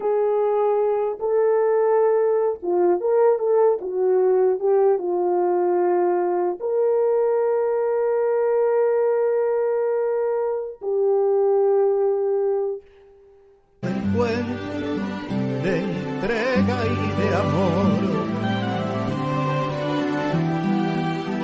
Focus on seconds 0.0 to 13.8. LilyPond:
\new Staff \with { instrumentName = "horn" } { \time 4/4 \tempo 4 = 150 gis'2. a'4~ | a'2~ a'8 f'4 ais'8~ | ais'8 a'4 fis'2 g'8~ | g'8 f'2.~ f'8~ |
f'8 ais'2.~ ais'8~ | ais'1~ | ais'2. g'4~ | g'1 | }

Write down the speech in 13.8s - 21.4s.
de encuentro de entrega y de amor.